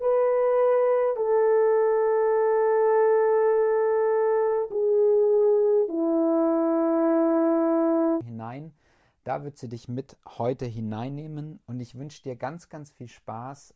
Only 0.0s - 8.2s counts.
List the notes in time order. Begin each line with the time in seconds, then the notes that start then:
0.00 B4
1.16 A4
4.71 G#4
5.88 E4